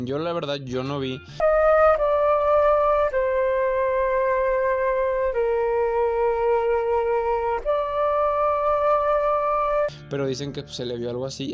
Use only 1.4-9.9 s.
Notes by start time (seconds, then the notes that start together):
1.40 D#5
1.97 D5
3.11 C5
5.33 A#4
7.64 D5